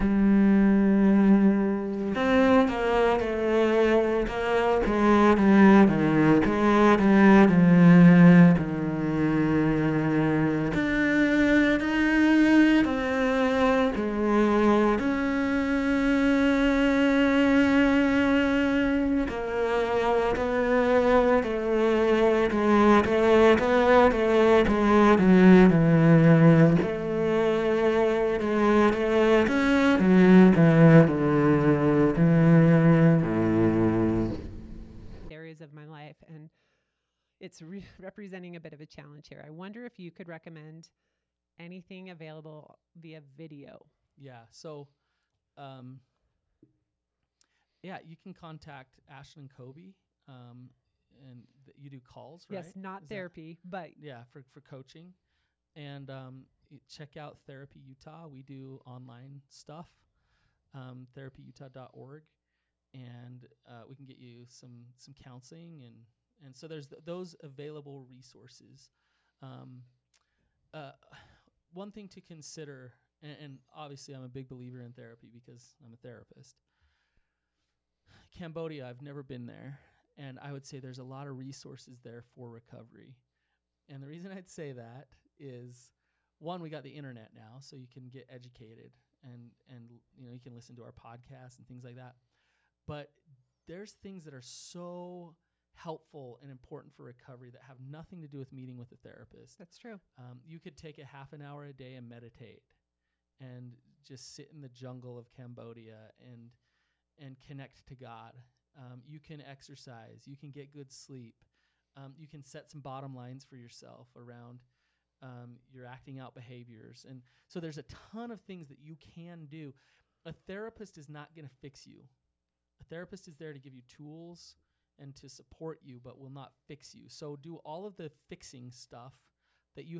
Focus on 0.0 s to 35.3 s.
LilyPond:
\new Staff \with { instrumentName = "cello" } { \time 4/4 \tempo 4 = 56 g2 c'8 ais8 a4 | ais8 gis8 g8 dis8 gis8 g8 f4 | dis2 d'4 dis'4 | c'4 gis4 cis'2~ |
cis'2 ais4 b4 | a4 gis8 a8 b8 a8 gis8 fis8 | e4 a4. gis8 a8 cis'8 | fis8 e8 d4 e4 a,4 | }